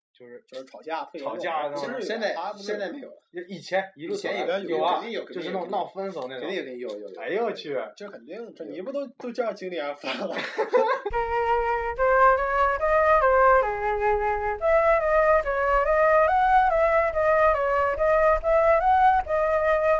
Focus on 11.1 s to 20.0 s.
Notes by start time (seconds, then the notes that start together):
11.12 A#4
11.97 C5
12.36 C#5
12.79 D#5
13.21 C5
13.62 G#4
14.60 E5
15.00 D#5
15.44 C#5
15.85 D#5
16.27 F#5
16.70 E5
17.12 D#5
17.54 C#5
17.97 D#5
18.42 E5
18.79 F#5
19.26 D#5